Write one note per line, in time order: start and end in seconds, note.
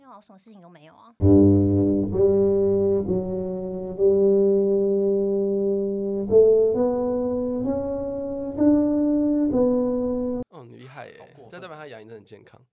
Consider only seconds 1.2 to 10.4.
1.20 2.10 G2
2.12 3.04 G3
3.07 3.97 F#3
3.97 6.28 G3
6.29 6.74 A3
6.74 7.64 B3
7.64 8.56 C#4
8.57 9.50 D4
9.52 10.43 B3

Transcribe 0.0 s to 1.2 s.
没有啊，什么事情都没有啊。